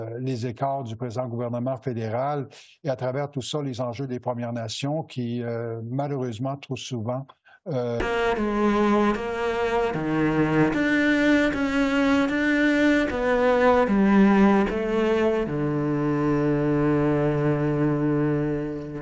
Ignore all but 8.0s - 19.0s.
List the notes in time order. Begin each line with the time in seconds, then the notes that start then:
8.00 A#3
8.36 G#3
9.15 A#3
9.94 D#3
10.73 D4
11.53 C#4
12.28 D4
13.10 B3
13.87 G3
14.70 A3
15.46 D3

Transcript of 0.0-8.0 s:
les écarts du présent gouvernement fédéral et à travers tout ça, les enjeux des Premières Nations qui, malheureusement, trop souvent,